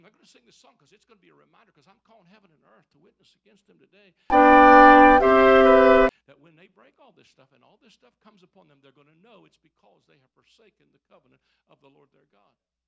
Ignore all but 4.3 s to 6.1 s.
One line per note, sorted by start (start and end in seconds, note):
4.30 5.20 B3
4.30 5.19 D4
4.30 5.20 D5
4.30 5.20 G5
5.19 6.09 C4
5.19 6.09 G4
5.19 5.64 C5
5.19 6.09 E5
5.64 6.09 B4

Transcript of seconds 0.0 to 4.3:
They're going to sing the song because it's going to be a reminder. Because I'm calling heaven and earth to witness against them today